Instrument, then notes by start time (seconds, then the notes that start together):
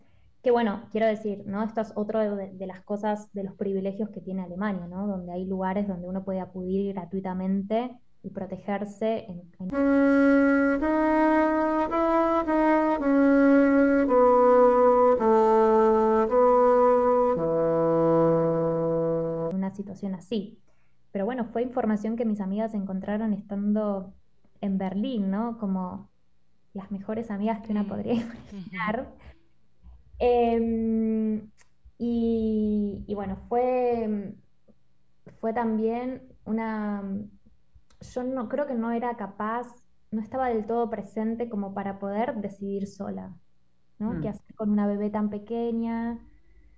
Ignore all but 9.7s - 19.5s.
bassoon
9.70 C#4
10.80 D#4
11.90 E4
12.45 D#4
12.99 C#4
14.07 B3
15.18 A3
16.28 B3
17.35 E3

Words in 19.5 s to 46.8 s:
una situación así. Pero bueno, fue información que mis amigas encontraron estando en Berlín, ¿no? Como las mejores amigas que una podría imaginar. Em, y, bueno, fue, fue también una... Yo no creo que no era capaz, no estaba del todo presente como para poder decidir sola, ¿no? Mm. ¿Qué hacer con una bebé tan pequeña?